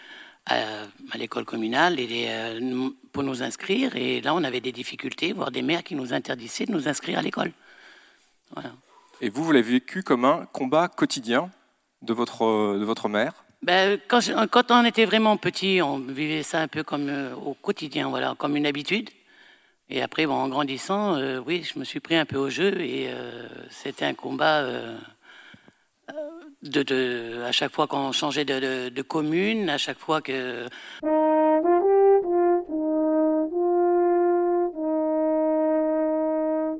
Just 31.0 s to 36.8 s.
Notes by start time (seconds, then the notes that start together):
31.02 D#4
31.63 F4
31.81 G4
32.22 F4
32.68 D#4
33.50 F4
34.73 D#4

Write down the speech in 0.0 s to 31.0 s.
à, l'école communale pour nous inscrire, et là on avait des difficultés, voire des mères qui nous interdisaient de nous inscrire à l'école. Voilà. Et vous, vous l'avez vécu comme un combat quotidien de votre, de votre mère? Ben, quand, on était vraiment petit, on vivait ça un peu comme euh, au quotidien, voilà, comme une habitude. Et après, bon, en grandissant, euh, oui, je me suis pris un peu au jeu et euh, c'était un combat de, de, à chaque fois qu'on changeait de, de, commune, à chaque fois que